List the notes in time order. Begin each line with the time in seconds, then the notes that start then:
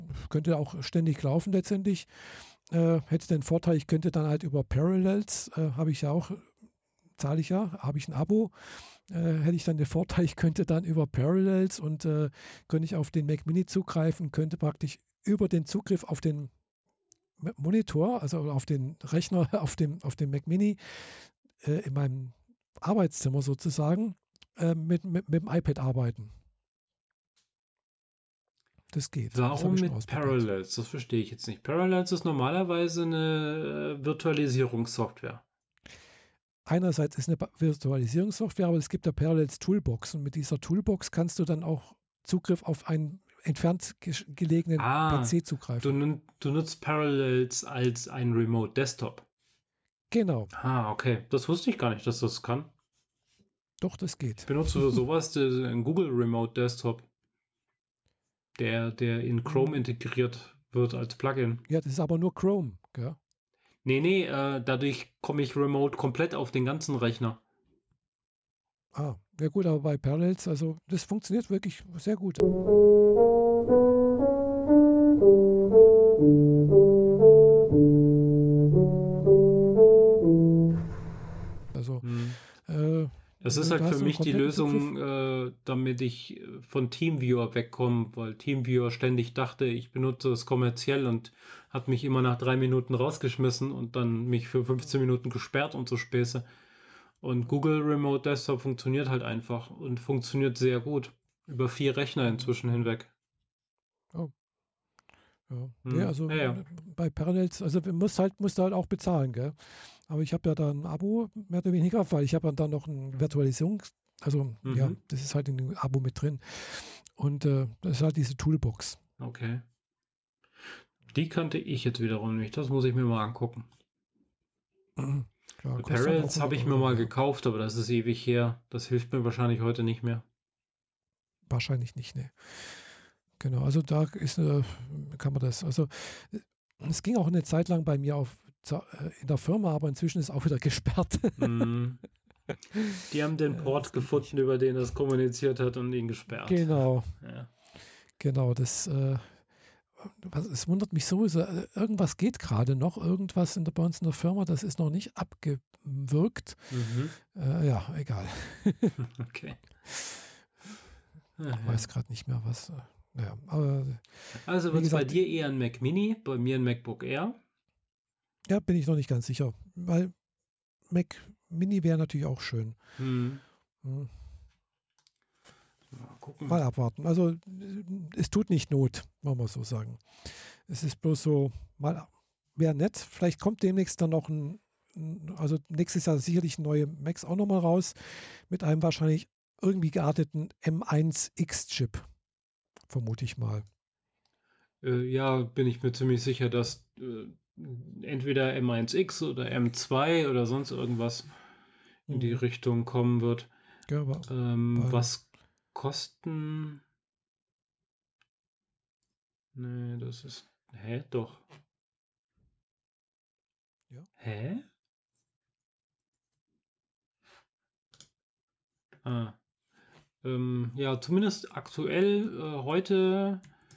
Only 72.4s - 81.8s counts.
72.40 F#3
72.65 G#3
73.16 A#3
73.68 B3
74.18 C#4
74.66 D4
75.20 G3
75.71 A3
76.18 D3
76.70 G3
77.19 A3
77.71 D3
78.73 F#3
79.25 G3
79.75 A3
80.21 E3